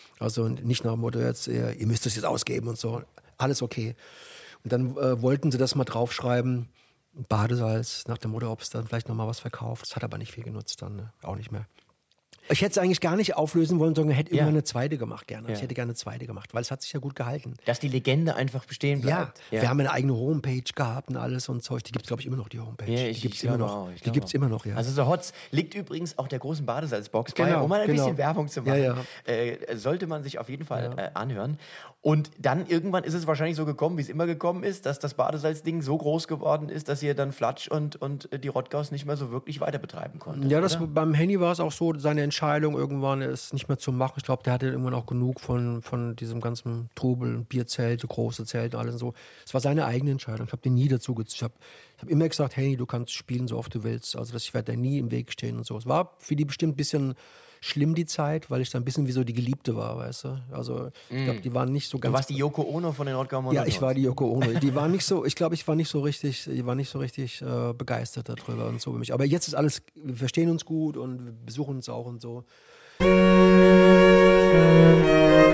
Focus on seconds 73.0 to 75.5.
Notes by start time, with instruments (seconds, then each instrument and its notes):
73.00 cello F#3, viola F#4, violin A#4 C#5
74.52 cello E3
75.01 cello D#3, violin D#5
75.27 violin C5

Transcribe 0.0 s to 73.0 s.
Also nicht nach dem Motto jetzt, ihr, ihr müsst es jetzt ausgeben und so. Alles okay. Und dann äh, wollten sie das mal draufschreiben, Badesalz, nach dem Motto, ob es dann vielleicht nochmal was verkauft. Das hat aber nicht viel genutzt dann, ne? auch nicht mehr. Ich hätte es eigentlich gar nicht auflösen wollen, sondern hätte Ja. irgendwann eine zweite gemacht gerne. Ja. Ich hätte gerne eine zweite gemacht, weil es hat sich ja gut gehalten. Dass die Legende einfach bestehen Ja, bleibt. wir haben eine eigene Homepage gehabt und alles und Zeug. Die gibt's glaube ich, immer noch, die Homepage. Ja, ich, die gibt's ich immer noch. auch, die gibt's auch. immer noch, ja. Also so Hotz liegt übrigens auch der großen Badesalzbox bei, Genau, um mal ein genau. bisschen Werbung zu machen. Ja, Äh, sollte man sich auf jeden Fall äh, anhören. Und dann irgendwann ist es wahrscheinlich so gekommen, wie es immer gekommen ist, dass das Badesalzding so groß geworden ist, dass ihr dann Flatsch und, und die Rottgaus nicht mehr so wirklich weiter betreiben konntet. Ja, das, beim Henny war es auch so, seine Entscheidung irgendwann ist nicht mehr zu machen. Ich glaube, der hatte irgendwann auch genug von, von diesem ganzen Trubel, Bierzelte, große Zelte, alles so. Es war seine eigene Entscheidung. Ich habe den nie dazu. Ich habe hab immer gesagt, Henny, du kannst spielen, so oft du willst. Also das, ich werde da nie im Weg stehen und so. Es war für die bestimmt ein bisschen schlimm, die Zeit, weil ich da ein bisschen wie so die Geliebte war, weißt du. Also ich glaube, die waren nicht so Du ganz... warst die Yoko Ono von den Rottgau Ja, ich war die Yoko Ono. Die war nicht so, ich glaube, ich war nicht so richtig, die war nicht so richtig äh, begeistert darüber und so wie mich. Aber jetzt ist alles, wir verstehen uns gut und wir besuchen uns auch und so.